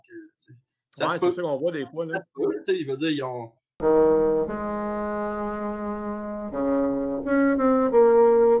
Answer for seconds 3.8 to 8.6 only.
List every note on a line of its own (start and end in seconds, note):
3.80 4.46 D#3
4.46 6.51 G#3
6.51 7.20 C#3
7.24 7.57 C#4
7.57 7.91 C4
7.91 8.60 A#3